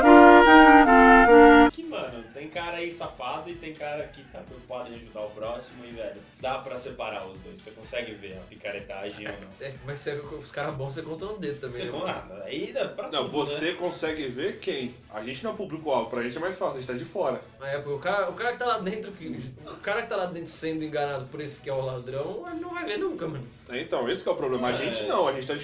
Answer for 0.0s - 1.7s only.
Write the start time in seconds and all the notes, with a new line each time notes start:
0.00 D4 F4 A#4 F5
0.45 D#4 G5
0.65 D4
0.84 C4 F4 A4 F5
1.26 A#3 D4 A#4